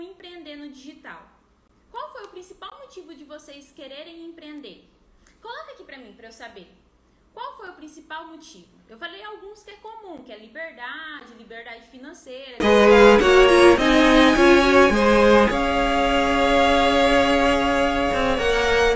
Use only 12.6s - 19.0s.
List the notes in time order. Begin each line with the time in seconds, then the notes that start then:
12.60 G#3 G#4 B4 D#5
12.89 F5
13.18 A#3 F#4 C#5 F#5
13.47 F4 A#5
13.77 C4 D#4 D#5 G#5
14.35 C#4 F4 C#5
14.61 F#4
14.89 G#3 G#4 C5
15.49 C#4 C#5 F5
18.13 C4
18.38 A#3 A#4 F#5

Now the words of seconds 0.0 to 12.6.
empreender no digital? Qual foi o principal motivo de vocês quererem empreender? Coloca aqui para mim para eu saber. Qual foi o principal motivo? Eu falei alguns que é comum, que é liberdade, liberdade financeira,